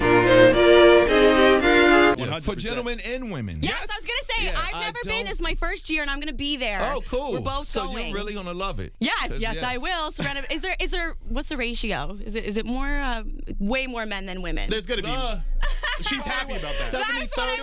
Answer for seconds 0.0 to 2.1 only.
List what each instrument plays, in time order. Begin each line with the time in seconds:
0.00 cello A#2, viola D4, violin F4 A#4
0.25 viola D#4, violin C5
0.51 cello A#3, viola F4, violin A#4 D5
1.06 cello C4, viola D#4, violin G#4 D#5
1.35 violin G4
1.60 cello D4, violin F4 F5, viola A#4
1.90 viola G#4